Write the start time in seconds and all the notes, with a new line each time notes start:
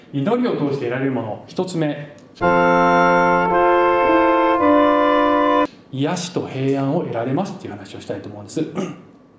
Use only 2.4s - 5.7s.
2.40 F3 C4 A4 F5
3.50 F4 C5
4.05 E4
4.57 D4 B4 D5